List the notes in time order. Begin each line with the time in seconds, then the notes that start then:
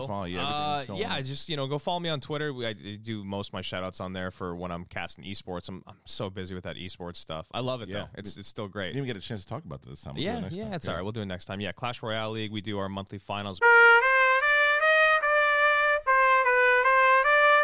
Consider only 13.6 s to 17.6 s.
13.61 A#4
14.01 C5
14.41 D5
14.80 D#5
15.21 D5
16.06 C5
16.44 B4
16.84 C5
17.23 D5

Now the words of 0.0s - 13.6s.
can follow you. everything Uh, that's going yeah, on. just you know, go follow me on Twitter. We, I do most of my shout outs on there for when I'm casting esports. I'm I'm so busy with that esports stuff. I love it Yeah. though. It's it's still great. didn't even get a chance to talk about this this time. We'll do it Yeah, next yeah, time. it's all right. We'll do it next time. Yeah, Clash Royale League. We do our monthly finals.